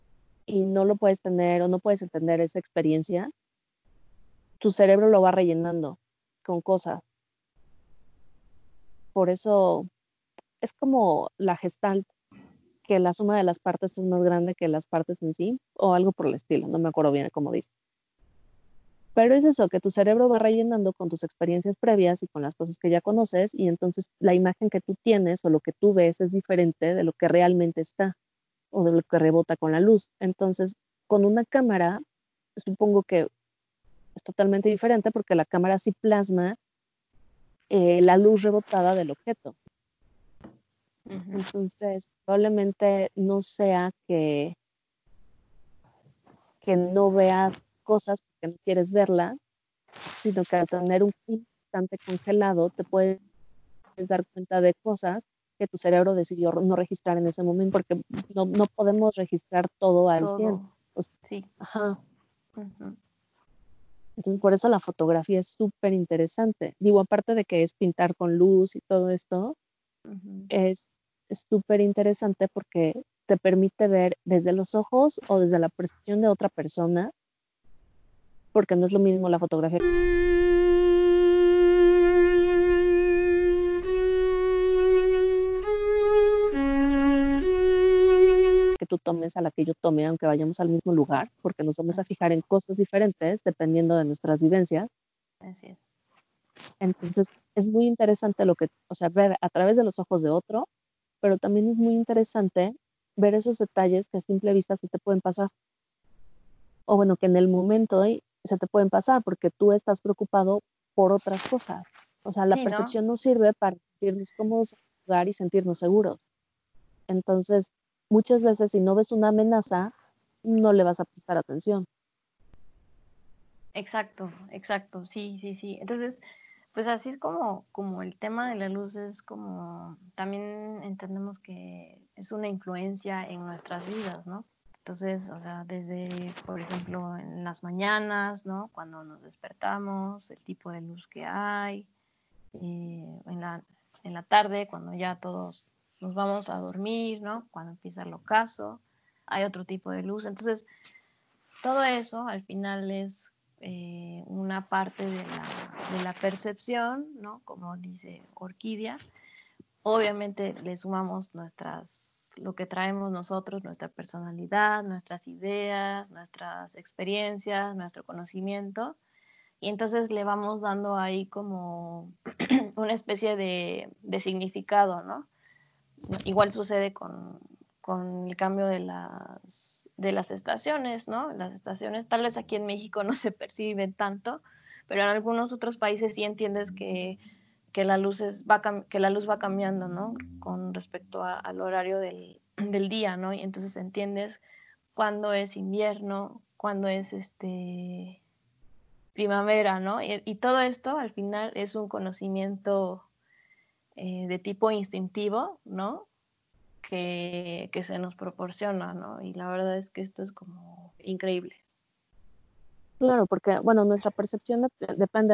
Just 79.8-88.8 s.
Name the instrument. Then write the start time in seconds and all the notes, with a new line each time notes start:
viola
79.80 F4
83.83 F#4
85.62 G#4
86.52 C#4
87.42 F#4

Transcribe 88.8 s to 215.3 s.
que tú tomes a la que yo tome, aunque vayamos al mismo lugar, porque nos vamos a fijar en cosas diferentes dependiendo de nuestras vivencias. Así es. Entonces, es muy interesante lo que, o sea, ver a través de los ojos de otro, pero también es muy interesante ver esos detalles que a simple vista se te pueden pasar. O bueno, que en el momento se te pueden pasar porque tú estás preocupado por otras cosas. O sea, la percepción ¿no? sirve para sentirnos cómodos en lugar y sentirnos seguros. Entonces, muchas veces si no ves una amenaza, no le vas a prestar atención. Exacto, exacto, sí, sí, sí. Entonces, pues así es como, como el tema de la luz es como, también entendemos que es una influencia en nuestras vidas, ¿no? Entonces, o sea, desde, por ejemplo, en las mañanas, ¿no? Cuando nos despertamos, el tipo de luz que hay, eh, en, la, en la tarde, cuando ya todos nos vamos a dormir, ¿no? Cuando empieza el ocaso, hay otro tipo de luz. Entonces, todo eso al final es eh, una parte de la, percepción, ¿no? Como dice Orquídea. Obviamente le sumamos nuestras, lo que traemos nosotros, nuestra personalidad, nuestras ideas, nuestras experiencias, nuestro conocimiento. Y entonces le vamos dando ahí como una especie de, de significado, ¿no? Igual sucede con, el cambio de las, de las estaciones, ¿no? Las estaciones, tal vez aquí en México no se perciben tanto, pero en algunos otros países sí entiendes que, la, luz va, que la luz va cambiando, ¿no? Con respecto al horario del, día, ¿no? Y entonces entiendes cuándo es invierno, cuándo es este primavera, ¿no? y, todo esto al final es un conocimiento eh, de tipo instintivo, ¿no? Que, se nos proporciona, ¿no? Y la verdad es que esto es como increíble. Claro, porque, bueno, nuestra percepción depende